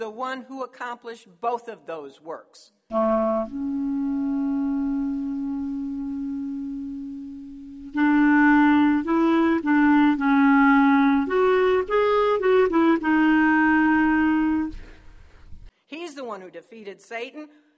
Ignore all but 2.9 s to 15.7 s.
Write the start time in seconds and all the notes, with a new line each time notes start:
2.90 A3
3.46 C#4
7.94 D4
9.04 E4
9.63 D4
10.17 C#4
11.27 F#4
11.88 G#4
12.39 F#4
12.70 E4
13.00 D#4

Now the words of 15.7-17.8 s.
He's the one who defeated Satan,